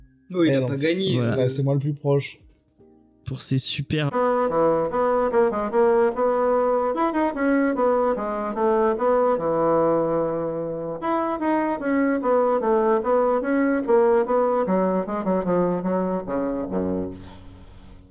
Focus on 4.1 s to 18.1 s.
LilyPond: \new Staff \with { instrumentName = "bassoon" } { \time 4/4 \tempo 4 = 148 b4 e4 b4 ais8 gis8 | ais4 b2 e'8 dis'8 | cis'4 b4 gis4 a4 | b4 e2.~ |
e4 e'4 dis'4 cis'4 | b4 a4 b4 cis'4 | ais4 b4 fis4 gis8 fis8 | f4 fis4 cis4 fis,4 | }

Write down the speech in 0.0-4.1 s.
Oui, il Eh a non, pas gagné. voilà. c'est moi le plus proche. Pour ces super.